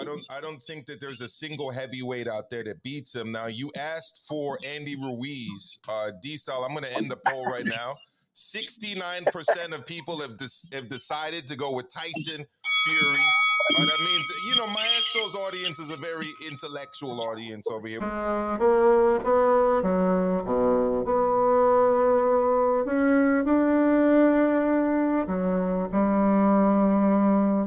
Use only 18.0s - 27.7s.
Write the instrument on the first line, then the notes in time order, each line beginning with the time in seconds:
bassoon
18.00 G#3
18.58 A#3
19.24 B3
19.82 F#3
20.44 B2
21.04 B3
22.85 C#4
23.45 D4
25.27 F#3
25.91 G3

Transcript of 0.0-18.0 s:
I don't. I don't think that there's a single heavyweight out there that beats him. Now, you asked for Andy Ruiz, uh, D style. I'm going to end the poll right now. Sixty-nine percent of people have dis- have decided to go with Tyson Fury. Uh, that means you know Maestro's audience is a very intellectual audience over here.